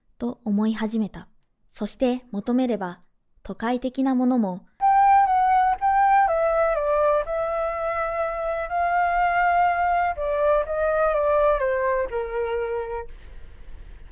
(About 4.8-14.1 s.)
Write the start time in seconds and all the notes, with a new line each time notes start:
4.80 G5
5.26 F#5
5.80 G5
6.28 E5
6.74 D5
7.25 E5
8.69 F5
10.16 D5
10.66 D#5
11.14 D5
11.59 C5
12.10 A#4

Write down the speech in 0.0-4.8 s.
と思い始めた。そして求めれば都会的なものも